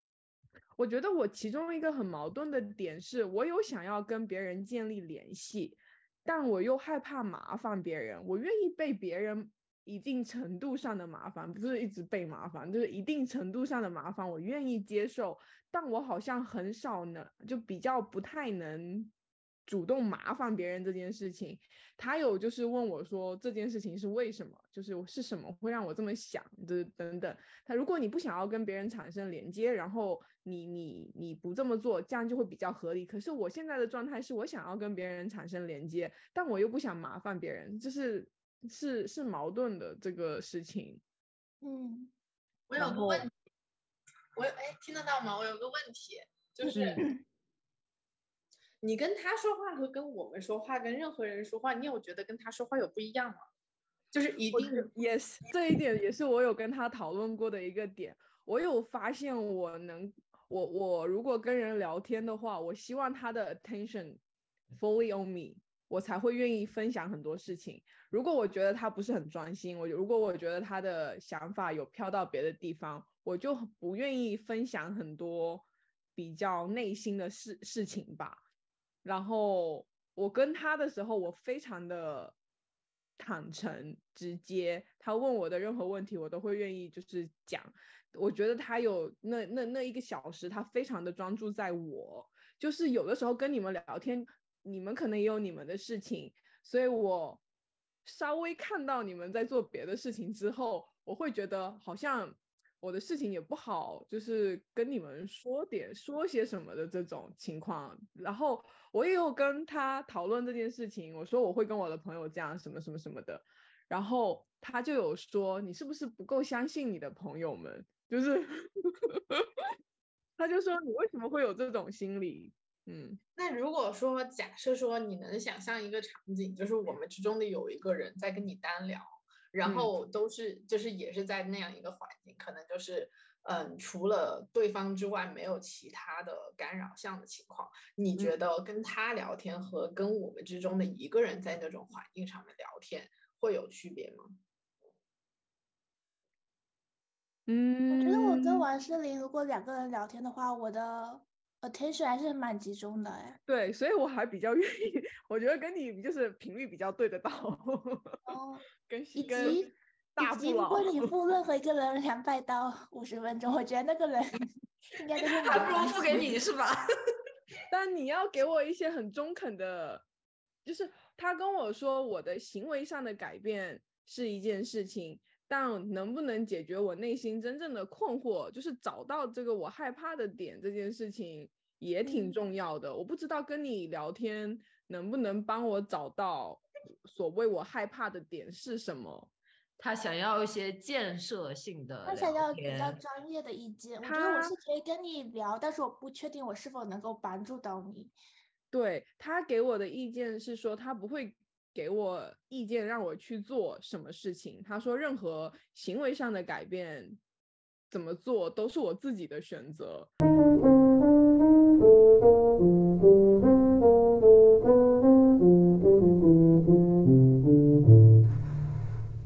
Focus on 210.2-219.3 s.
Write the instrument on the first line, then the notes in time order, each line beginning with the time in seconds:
tuba
210.20 D#4
210.37 D4
210.62 C4
211.00 D4
211.38 D#4
211.80 A3
212.21 A#3
212.58 F3
213.01 G3
213.42 C4
213.81 A#3
214.20 A3
214.64 B3
215.01 C4
215.39 F3
215.83 G3
216.00 F3
216.21 E3
216.66 F3
217.04 C3
217.43 D3
217.85 A2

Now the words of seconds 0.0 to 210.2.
我觉得我其中一个很矛盾的点是，我有想要跟别人建立联系，但我又害怕麻烦别人。我愿意被别人一定程度上的麻烦，不是一直被麻烦，就是一定程度上的麻烦，我愿意接受。但我好像很少能，就比较不太能。主动麻烦别人这件事情，他有就是问我说这件事情是为什么，就是是什么会让我这么想的等等。他如果你不想要跟别人产生连接，然后你你你不这么做，这样就会比较合理。可是我现在的状态是我想要跟别人产生连接，但我又不想麻烦别人，就是是是矛盾的这个事情。嗯，我有个问题，我哎听得到吗？我有个问题就是。你跟他说话和跟我们说话，跟任何人说话，你有觉得跟他说话有不一样吗？就是一定，yes，这一点也是我有跟他讨论过的一个点。我有发现，我能，我我如果跟人聊天的话，我希望他的 attention fully on me，我才会愿意分享很多事情。如果我觉得他不是很专心，我如果我觉得他的想法有飘到别的地方，我就不愿意分享很多比较内心的事事情吧。然后我跟他的时候，我非常的坦诚直接，他问我的任何问题，我都会愿意就是讲。我觉得他有那那那一个小时，他非常的专注在我。就是有的时候跟你们聊天，你们可能也有你们的事情，所以我稍微看到你们在做别的事情之后，我会觉得好像。我的事情也不好，就是跟你们说点说些什么的这种情况。然后我也有跟他讨论这件事情，我说我会跟我的朋友这样什么什么什么的。然后他就有说，你是不是不够相信你的朋友们？就是他就说你为什么会有这种心理？嗯，那如果说假设说你能想象一个场景，就是我们之中的有一个人在跟你单聊。然后都是就是也是在那样一个环境，可能就是嗯，除了对方之外没有其他的干扰项的情况。你觉得跟他聊天和跟我们之中的一个人在那种环境上面聊天会有区别吗？嗯，我觉得我跟王诗龄如果两个人聊天的话，我的。Attention 还是蛮集中的哎，对，所以我还比较愿意，我觉得跟你就是频率比较对得到。哦，跟以及大以及如果你付任 何一个人两百到五十分钟，我觉得那个人应该都是还不如付给你是吧？但你要给我一些很中肯的，就是他跟我说我的行为上的改变是一件事情。但能不能解决我内心真正的困惑，就是找到这个我害怕的点，这件事情也挺重要的。我不知道跟你聊天能不能帮我找到所谓我害怕的点是什么。他想要一些建设性的，他想要比较专业的意见。我觉得我是可以跟你聊，但是我不确定我是否能够帮助到你。对他给我的意见是说，他不会。给我意见，让我去做什么事情。他说，任何行为上的改变，怎么做都是我自己的选择。